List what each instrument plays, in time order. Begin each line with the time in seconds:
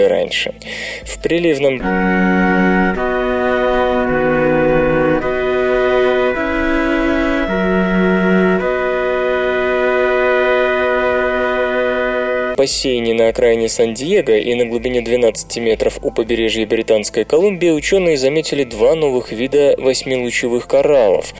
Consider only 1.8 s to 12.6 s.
1.80 cello F#3, viola C#4, trumpet A#4, clarinet F#5
2.95 viola B3, cello B3, trumpet F#4, clarinet D#5
4.06 cello D#3, clarinet B4
5.20 cello B3, viola F#4, trumpet B4, clarinet D#5
6.34 cello C#4, viola E4, clarinet E5
7.47 cello F#3, viola F#4, trumpet A#4
8.59 cello B3, trumpet B4, clarinet D#5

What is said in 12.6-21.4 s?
бассейне на окраине Сан-Диего и на глубине 12 метров у побережья Британской Колумбии ученые заметили два новых вида восьмилучевых кораллов,